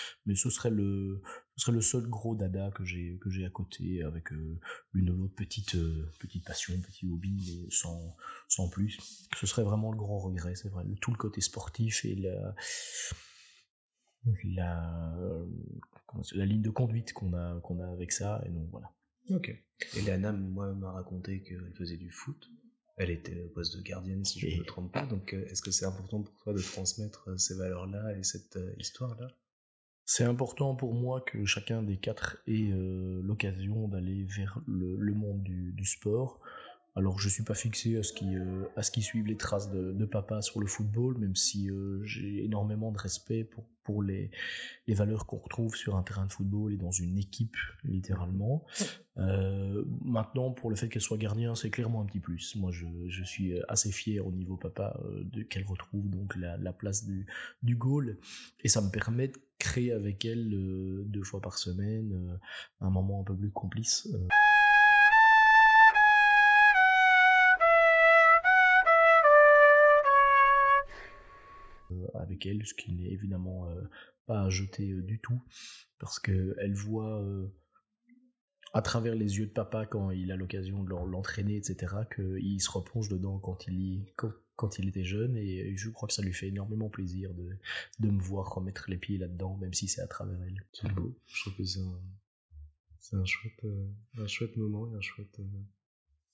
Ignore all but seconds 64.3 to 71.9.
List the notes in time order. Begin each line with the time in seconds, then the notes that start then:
64.30 G#5
65.10 A5
65.94 G#5
66.74 F#5
67.59 E5
68.43 F#5
68.85 E5
69.23 D5
70.03 C#5